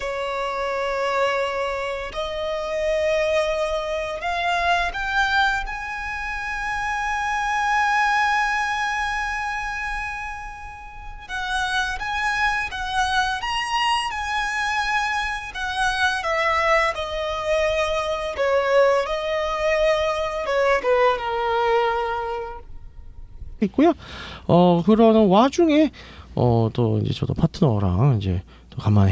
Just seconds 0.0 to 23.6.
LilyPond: \new Staff \with { instrumentName = "violin" } { \time 4/4 \tempo 4 = 85 cis''2. dis''4~ | dis''2 f''4 g''4 | gis''1~ | gis''1 |
fis''4 gis''4 fis''4 ais''4 | gis''2 fis''4 e''4 | dis''2 cis''4 dis''4~ | dis''4 cis''8 b'8 ais'2 | }